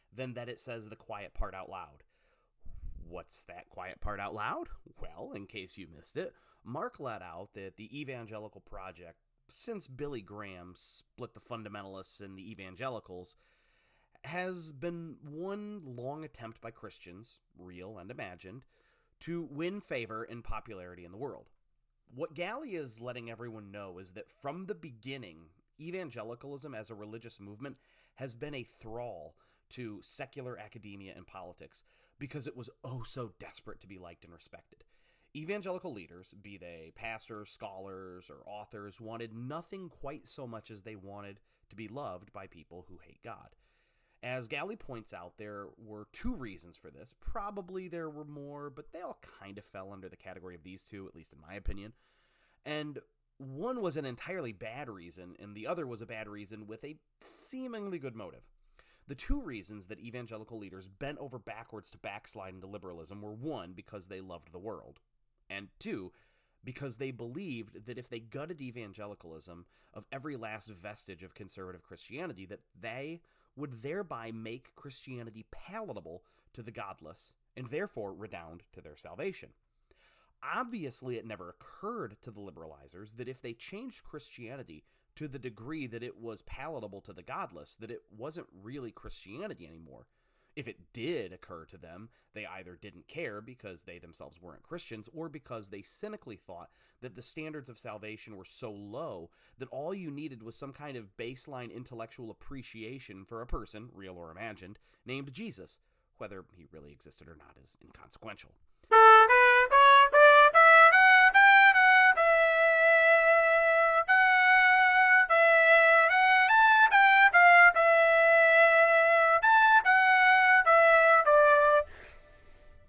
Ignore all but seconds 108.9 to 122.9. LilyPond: \new Staff \with { instrumentName = "trumpet" } { \time 4/4 \tempo 4 = 148 a'4 b'4 cis''4 d''4 | e''4 fis''4 g''4 fis''4 | e''1~ | e''8. fis''2. e''16~ |
e''4.~ e''16 fis''4 a''4 g''16~ | g''8. f''4 e''2~ e''16~ | e''2 a''4 fis''4~ | fis''4 e''4. d''4. | }